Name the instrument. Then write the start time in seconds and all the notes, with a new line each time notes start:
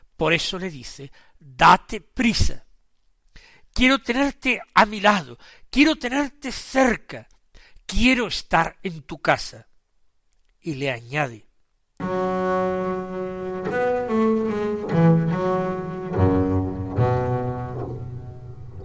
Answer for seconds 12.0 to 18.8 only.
double bass
12.00 F#3
13.70 B3
14.08 A3
14.49 G#3
14.92 E3
15.31 F#3
16.15 F#2
16.97 B2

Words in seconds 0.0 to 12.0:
Por eso le dice, date prisa. Quiero tenerte a mi lado, quiero tenerte cerca, quiero estar en tu casa. Y le añade,